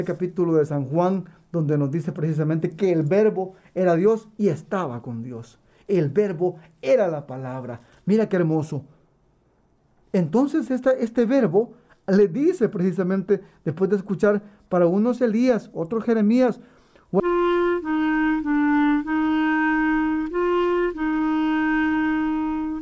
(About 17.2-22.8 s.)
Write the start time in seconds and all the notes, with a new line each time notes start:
17.20 F4
17.81 D#4
18.42 D4
19.03 D#4
20.30 F4
20.94 D#4